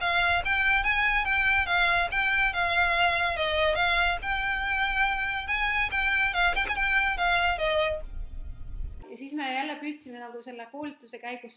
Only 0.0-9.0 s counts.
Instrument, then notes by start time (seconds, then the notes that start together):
violin
0.00 F5
0.44 G5
0.83 G#5
1.25 G5
1.66 F5
2.11 G5
2.53 F5
3.36 D#5
3.75 F5
4.22 G5
5.47 G#5
5.91 G5
6.33 F5
6.55 G5
6.68 G#5
6.75 G5
7.17 F5
7.58 D#5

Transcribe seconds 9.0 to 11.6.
ja siis me jälle püüdsime nagu selle koolituse käigus